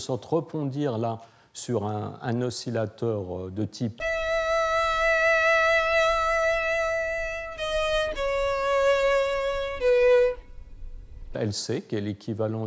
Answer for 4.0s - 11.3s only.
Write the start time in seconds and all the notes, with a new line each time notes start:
4.00 E5
7.57 D#5
8.15 C#5
9.79 B4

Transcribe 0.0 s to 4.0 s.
sorte repondir là sur un, oscillateur euh, de type